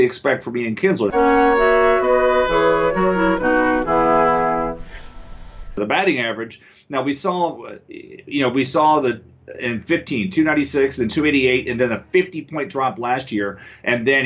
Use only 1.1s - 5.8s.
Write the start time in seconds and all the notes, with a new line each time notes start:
1.10 A#3 C#4 C#5 F#5
1.56 F#4 E5
1.99 B3 B4 D#5
2.48 E3 G#4 C#5
2.93 F#3 F#4 A#4
3.15 E4
3.37 B2 D#4 F#4 B4
3.84 E3 B3 E4 G#4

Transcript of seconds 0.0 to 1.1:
expect from Ian Kinsler.